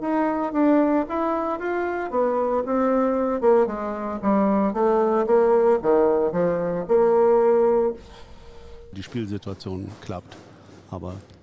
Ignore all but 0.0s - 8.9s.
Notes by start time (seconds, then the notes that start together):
0.00 D#4
0.52 D4
1.08 E4
1.59 F4
2.10 B3
2.65 C4
3.41 A#3
3.66 G#3
4.22 G3
4.73 A3
5.26 A#3
5.82 D#3
6.32 F3
6.88 A#3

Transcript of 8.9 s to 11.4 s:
die Spielsituation klappt. Aber